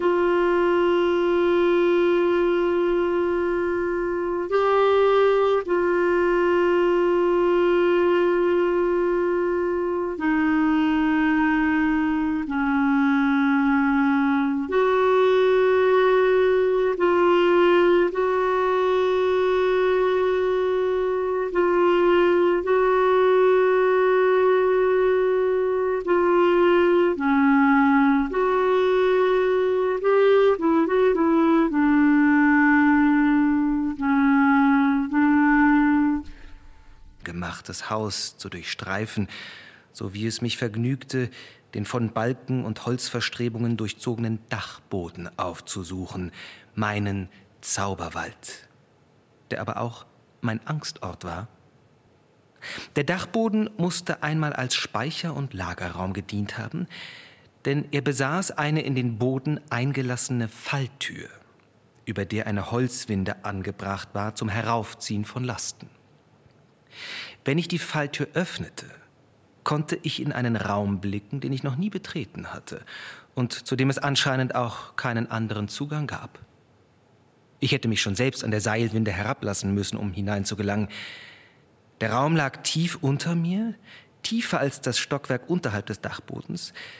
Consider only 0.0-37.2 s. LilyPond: \new Staff \with { instrumentName = "clarinet" } { \time 4/4 \tempo 4 = 53 f'1 | g'4 f'2.~ | f'4 dis'2 cis'4~ | cis'4 fis'2 f'4 |
fis'2. f'4 | fis'2. f'4 | cis'4 fis'4. g'8 e'16 fis'16 e'8 | d'2 cis'4 d'4 | }